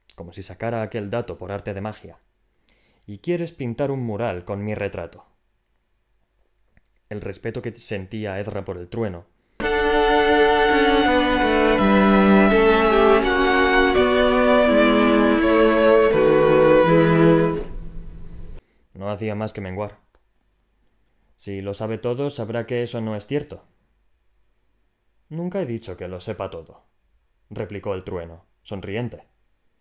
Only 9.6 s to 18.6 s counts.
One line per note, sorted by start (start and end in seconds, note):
9.60 10.68 D4
9.60 12.50 D4
9.60 11.06 A4
9.60 11.78 F#5
10.70 11.05 C#4
11.05 11.41 B3
11.05 12.49 B4
11.42 11.78 A3
11.78 12.51 G3
11.78 13.22 E5
12.49 13.22 A3
12.49 13.94 C#4
12.49 12.85 A4
12.89 13.22 G4
13.22 13.94 A#3
13.22 14.66 F#4
13.22 13.94 F#5
13.94 15.39 B3
13.94 14.69 B3
13.94 15.39 D5
14.66 15.38 G#3
14.66 16.10 E4
15.38 16.10 A3
15.38 16.83 A3
15.38 16.12 C#5
16.12 16.83 D#3
16.12 16.87 F#4
16.12 17.56 B4
16.83 17.55 E3
16.83 17.59 G#3
16.83 17.59 E4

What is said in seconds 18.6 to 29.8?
no hacía más que menguar. Si lo sabe todo, sabrá que eso no es cierto. Nunca he dicho que lo sepa todo, replicó el trueno, sonriente.